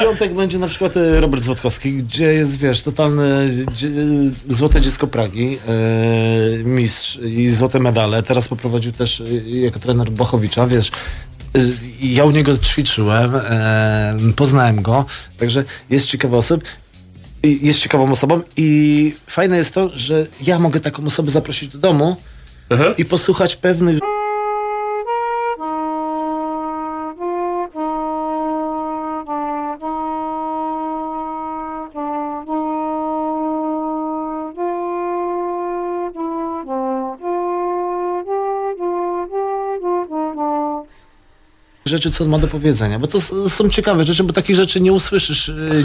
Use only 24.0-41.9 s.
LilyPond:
\new Staff \with { instrumentName = "saxophone" } { \time 4/4 \tempo 4 = 114 gis'2 ais'4 dis'4~ | dis'2 f'4 dis'4~ | dis'2 d'4 dis'4~ | dis'2. d'4 |
dis'1 | f'2. e'4 | c'4 f'2 g'4 | f'4 g'4 f'8 dis'8 d'4 | }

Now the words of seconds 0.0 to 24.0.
piątek będzie na przykład e, Robert Złotkowski, gdzie jest, wiesz, totalne dzie, złote dziecko Pragi, e, mistrz i złote medale. Teraz poprowadził też e, jako trener Błachowicza, wiesz. E, Ja u niego ćwiczyłem, e, poznałem go, także jest ciekawy osób. Jest ciekawą osobą i fajne jest to, że ja mogę taką osobę zaprosić do domu i posłuchać pewnych